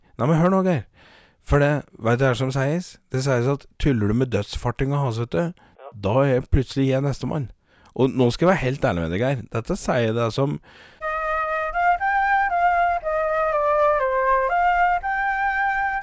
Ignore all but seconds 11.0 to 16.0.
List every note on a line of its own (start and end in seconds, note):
11.00 11.72 D#5
11.72 11.97 F5
11.99 12.49 G5
12.49 12.99 F5
13.02 13.52 D#5
13.52 13.99 D5
13.99 14.49 C5
14.49 14.99 F5
15.02 16.02 G5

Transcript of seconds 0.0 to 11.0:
Nei, men hør nå, Geir. For det, veit du hva som sies? Det sies at tuller du med dødsfartinga hans, vet du, da er plutselig jeg nestemann. Og nå skal jeg være helt ærlig med deg, Geir. Dette sier jeg deg som